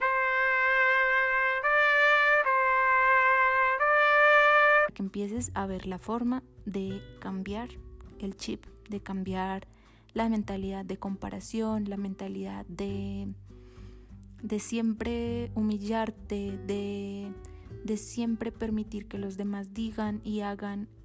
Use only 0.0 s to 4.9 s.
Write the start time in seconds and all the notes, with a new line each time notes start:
0.00 C5
1.62 D5
2.44 C5
3.79 D5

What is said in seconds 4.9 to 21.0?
que empieces a ver la forma de cambiar el chip, de cambiar la mentalidad de comparación, la mentalidad de, de siempre humillarte, de, de, siempre permitir que los demás digan y hagan